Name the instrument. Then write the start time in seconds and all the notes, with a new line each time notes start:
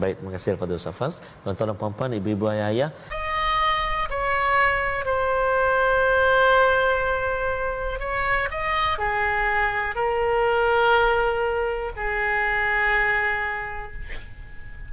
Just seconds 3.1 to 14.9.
oboe
3.10 D#5
4.10 C#5
5.04 C5
7.99 C#5
8.51 D#5
8.98 G#4
9.95 A#4
11.96 G#4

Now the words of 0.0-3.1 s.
Baik, terima kasih kepada Safas. Tuan-tuan dan puan-puan, ibu-ibu ayah,